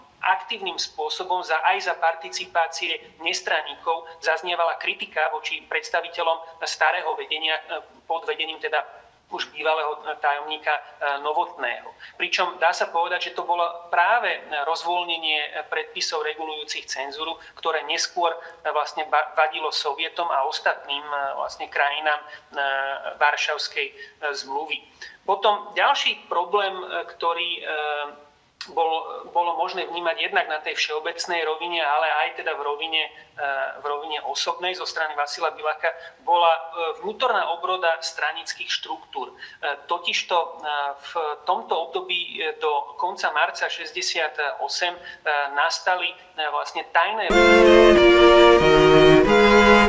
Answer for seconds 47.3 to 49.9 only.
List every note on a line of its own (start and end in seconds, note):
47.30 47.95 A3
47.30 48.60 F4
47.30 47.95 C5
47.30 47.63 F5
47.65 47.97 D#5
47.95 48.60 A#3
47.95 49.23 A#4
47.95 48.58 D5
48.58 49.24 D#3
48.58 49.24 F#4
48.58 49.22 D#5
49.23 49.88 G#3
49.23 49.88 G#4
49.23 49.87 B4
49.23 49.88 F5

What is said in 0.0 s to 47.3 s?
aktívnym spôsobom za, aj za participácie nestraníkov zaznievala kritika voči predstaviteľom starého vedenia e, pod vedením teda už bývalého tajomníka Novotného. Pričom dá sa povedať, že to bolo práve rozvoľnenie predpisov regulujúcich cenzúru, ktoré neskôr vlastne vadilo Sovietom a ostatným vlastne krajinám Varšavskej zmluvy. Potom ďalší problém, ktorý bol, bolo možné vnímať jednak na tej všeobecnej rovine, ale aj teda v rovine, e, v rovine osobnej zo strany Vasila Bilaka, bola e, vnútorná obroda stranických štruktúr. E, totižto v tomto období do konca marca 68 nastali vlastne tajné